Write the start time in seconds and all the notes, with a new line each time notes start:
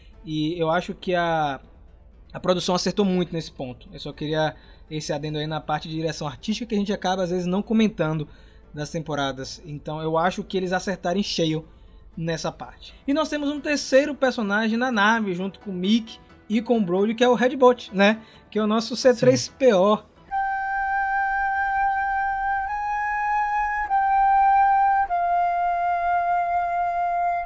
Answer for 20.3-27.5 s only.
20.30 G5
22.67 G#5
23.88 G5
25.08 F5